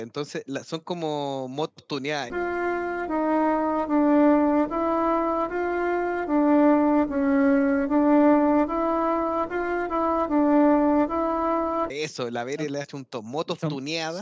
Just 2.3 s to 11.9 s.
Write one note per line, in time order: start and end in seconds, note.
2.30 3.08 F4
3.08 3.87 D#4
3.87 4.67 D4
4.70 5.49 E4
5.49 6.26 F4
6.26 7.06 D4
7.09 7.88 C#4
7.88 8.67 D4
8.67 9.47 E4
9.49 9.89 F4
9.89 10.28 E4
10.28 11.08 D4
11.08 11.88 E4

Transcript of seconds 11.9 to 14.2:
Eso, la Vere le hace un to, motos Son- tuneadas.